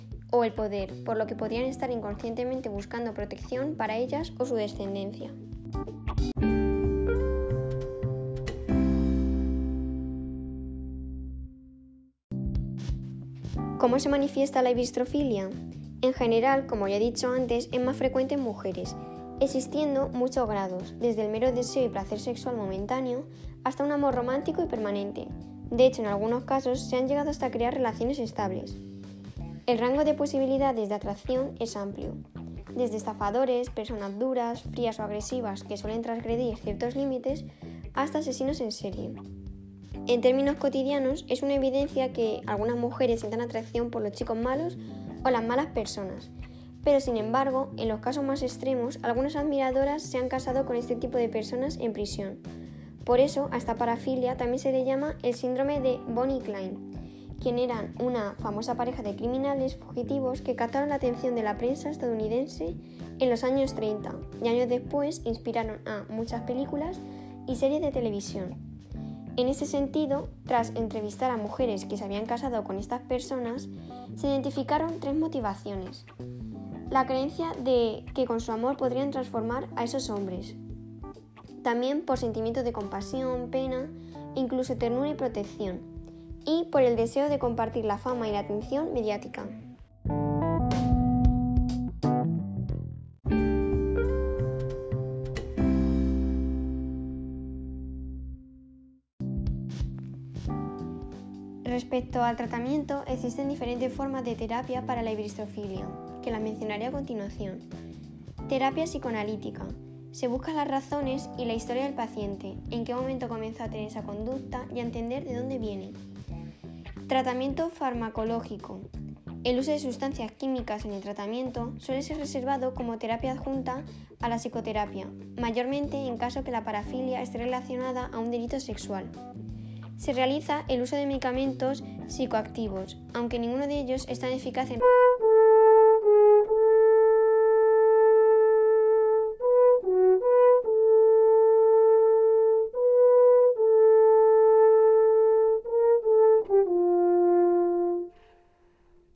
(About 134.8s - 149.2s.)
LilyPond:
\new Staff \with { instrumentName = "horn" } { \time 4/4 \tempo 4 = 144 b'4 a'2 gis'4 | a'1~ | a'2. b'4 | fis'4 b'4 a'2~ |
a'2. b'4~ | b'4 a'2.~ | a'2 ais'4 a'4 | g'8 f'2.~ f'8 | }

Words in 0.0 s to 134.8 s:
o el poder, por lo que podrían estar inconscientemente buscando protección para ellas o su descendencia. ¿Cómo se manifiesta la ibistrofilia? En general, como ya he dicho antes, es más frecuente en mujeres, existiendo muchos grados, desde el mero deseo y placer sexual momentáneo hasta un amor romántico y permanente. De hecho, en algunos casos se han llegado hasta crear relaciones estables. El rango de posibilidades de atracción es amplio, desde estafadores, personas duras, frías o agresivas que suelen transgredir ciertos límites, hasta asesinos en serie. En términos cotidianos, es una evidencia que algunas mujeres sientan atracción por los chicos malos o las malas personas, pero sin embargo, en los casos más extremos, algunas admiradoras se han casado con este tipo de personas en prisión. Por eso, a esta parafilia también se le llama el síndrome de Bonnie Klein, quien eran una famosa pareja de criminales fugitivos que captaron la atención de la prensa estadounidense en los años 30 y años después inspiraron a muchas películas y series de televisión. En ese sentido, tras entrevistar a mujeres que se habían casado con estas personas, se identificaron tres motivaciones la creencia de que con su amor podrían transformar a esos hombres. También por sentimientos de compasión, pena, incluso ternura y protección. Y por el deseo de compartir la fama y la atención mediática. Respecto al tratamiento, existen diferentes formas de terapia para la ibristrofilia que la mencionaré a continuación. Terapia psicoanalítica. Se buscan las razones y la historia del paciente, en qué momento comenzó a tener esa conducta y a entender de dónde viene. Tratamiento farmacológico. El uso de sustancias químicas en el tratamiento suele ser reservado como terapia adjunta a la psicoterapia, mayormente en caso que la parafilia esté relacionada a un delito sexual. Se realiza el uso de medicamentos psicoactivos, aunque ninguno de ellos es tan eficaz en